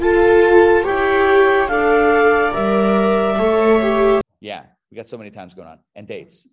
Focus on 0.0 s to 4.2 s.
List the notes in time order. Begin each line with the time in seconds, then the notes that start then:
0.00 F4 A4 A5
0.83 E4 G4 C#5 G5
1.68 D4 A4 D5 F5
2.51 G3 A#4 E5
3.38 A3 A4 C#5
3.81 G4